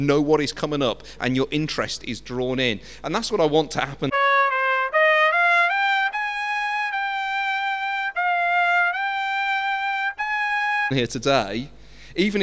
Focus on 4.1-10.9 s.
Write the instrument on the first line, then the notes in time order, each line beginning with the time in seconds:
trumpet
4.11 C#5
4.50 C5
4.92 D#5
5.32 F5
5.69 G5
6.12 G#5
6.92 G5
8.15 F5
8.92 G5
10.17 G#5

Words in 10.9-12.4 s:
here today. Even